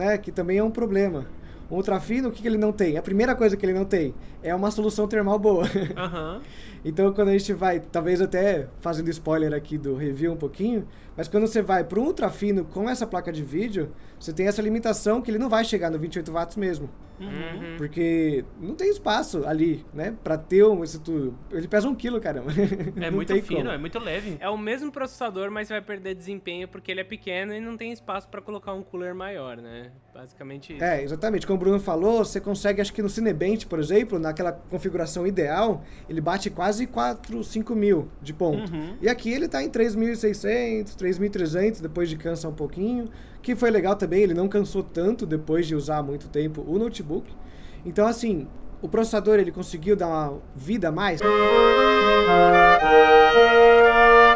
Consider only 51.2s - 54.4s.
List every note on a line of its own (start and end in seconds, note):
51.20 51.48 G#3
51.20 52.79 G#4
51.20 52.52 C5
51.20 52.24 D#5
51.48 51.75 A#3
51.75 52.00 C4
52.00 52.25 G#3
52.25 52.78 F3
52.25 52.78 F5
52.52 52.77 D5
52.77 53.33 D#3
52.77 54.35 A#4
52.77 53.84 D#5
52.77 53.32 G5
53.33 54.35 A#3
53.33 54.35 F5
53.84 54.35 D5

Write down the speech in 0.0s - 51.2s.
né? Que também é um problema. O ultra fino, o que, que ele não tem? A primeira coisa que ele não tem é uma solução termal boa. Aham. Então, quando a gente vai, talvez até fazendo spoiler aqui do review um pouquinho, mas quando você vai para um ultra fino com essa placa de vídeo, você tem essa limitação que ele não vai chegar no 28 watts mesmo. Uhum. Porque não tem espaço ali, né? Pra ter um, isso tudo. Ele pesa um quilo, caramba. É muito fino, como. é muito leve. É o mesmo processador, mas vai perder desempenho porque ele é pequeno e não tem espaço pra colocar um cooler maior, né? Basicamente isso. É, exatamente. Como o Bruno falou, você consegue, acho que no Cinebench, por exemplo, naquela configuração ideal, ele bate quase 4, 5 mil de ponto. Uhum. E aqui ele tá em 3.600, 3.300, depois de cansa um pouquinho, que foi legal também, ele não cansou tanto depois de usar há muito tempo o notebook. Então, assim, o processador ele conseguiu dar uma vida a mais?